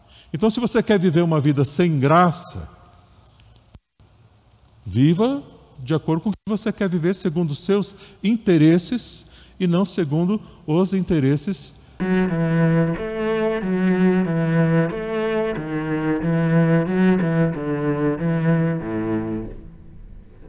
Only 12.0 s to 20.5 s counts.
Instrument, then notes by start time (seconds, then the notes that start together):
cello
12.00 F#3
12.28 E3
12.98 A3
13.61 F#3
14.25 E3
14.90 A3
15.56 D#3
16.22 E3
16.86 F#3
17.21 E3
17.54 D3
18.18 E3
18.80 A2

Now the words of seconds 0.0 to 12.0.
Então, se você quer viver uma vida sem graça, viva de acordo com o que você quer viver, segundo os seus interesses e não segundo os interesses